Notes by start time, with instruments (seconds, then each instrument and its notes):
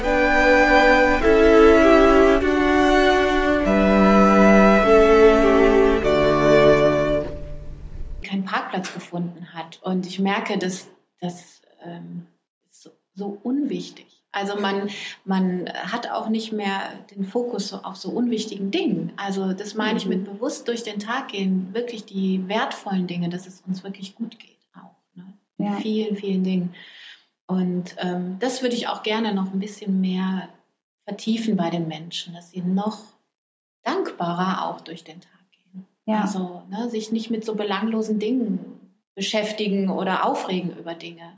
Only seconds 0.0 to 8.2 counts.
0.00 cello B3, viola D4, violin B4 G5
1.21 cello C#4, viola E4, violin A4 E5
1.82 violin G4
2.41 cello D4, viola D4, violin F#4 F#5
3.65 cello G3, violin B4 E5
4.81 cello A3, viola C#4, violin A4
5.42 violin G4
6.00 cello D3, viola A3, violin F#4 D5